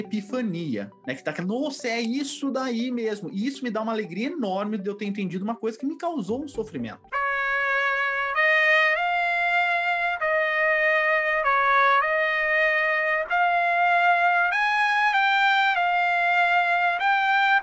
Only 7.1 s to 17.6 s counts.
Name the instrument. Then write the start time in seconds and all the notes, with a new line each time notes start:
trumpet
7.12 C#5
8.35 D#5
8.95 F5
10.20 D#5
11.44 C#5
12.01 D#5
13.30 F5
14.51 G#5
15.13 G5
15.75 F5
16.99 G5